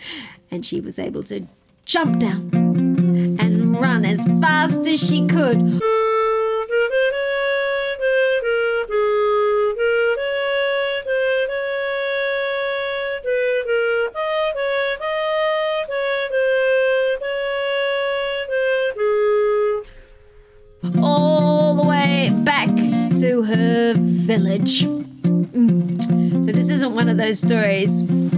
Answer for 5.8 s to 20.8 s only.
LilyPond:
\new Staff \with { instrumentName = "clarinet" } { \time 4/4 \tempo 4 = 137 a'2 ais'8 c''8 cis''4~ | cis''4 c''4 ais'4 gis'4~ | gis'4 ais'4 cis''2 | c''4 cis''2.~ |
cis''4 b'4 ais'4 dis''4 | cis''4 dis''2 cis''4 | c''2 cis''2~ | cis''4 c''4 gis'2 | }